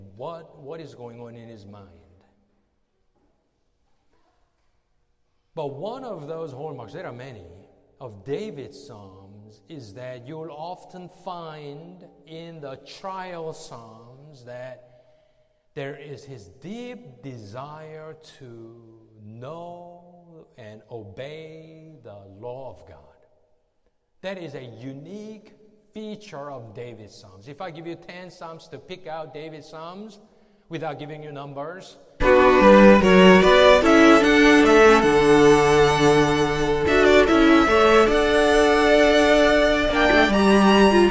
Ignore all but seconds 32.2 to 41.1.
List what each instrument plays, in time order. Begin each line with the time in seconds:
32.20 cello B3, viola D4, violin F#4 B4
32.59 cello G3, violin B4
33.00 cello F#3, viola F#4, violin A#4 C#5
33.41 cello B3, violin B4 D5
33.81 cello C#4, viola E4, violin A4 E5
34.20 viola D4, cello D4, violin F#5
34.63 cello A3, violin E5
34.86 viola C#4
35.01 cello D3, viola D4, violin F#5
36.87 cello D4, viola F#4, violin E5
37.04 violin D5
37.27 cello C#4, viola E4, violin E5
37.66 cello A3, viola A4, violin C#5
38.06 cello D4, violin D5 F#5
39.89 cello A#3, viola D4, violin G5
40.12 cello A3
40.28 cello G3, viola G4, violin A#5
40.91 viola F4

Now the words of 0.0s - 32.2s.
what, what is going on in his mind. But one of those hallmarks, there are many, of David's Psalms is that you'll often find in the trial Psalms that there is his deep desire to know and obey the law of God. That is a unique feature of David's Psalms. If I give you 10 Psalms to pick out David's Psalms without giving you numbers,